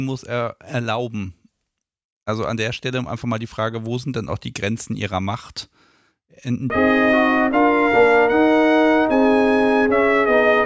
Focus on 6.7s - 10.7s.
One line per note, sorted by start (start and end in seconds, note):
6.70 7.51 C4
6.70 7.52 D#4
6.70 7.12 G#4
6.70 7.49 D#5
7.12 7.51 F#4
7.51 7.91 D4
7.51 7.92 F4
7.51 9.09 A#4
7.51 8.28 F5
7.92 8.30 A#3
7.92 8.30 D4
8.28 9.08 D#4
8.28 9.88 D#4
8.28 9.07 F#5
9.09 9.88 C4
9.09 10.66 G#4
9.09 9.89 G#5
9.88 10.27 C#4
9.88 10.28 C#4
9.88 10.26 E5
10.26 10.66 B3
10.26 10.66 D#4
10.26 10.65 D#5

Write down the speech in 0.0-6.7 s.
muss er erlauben. Also an der Stelle einfach mal die Frage, wo sind dann auch die Grenzen ihrer Macht? Enden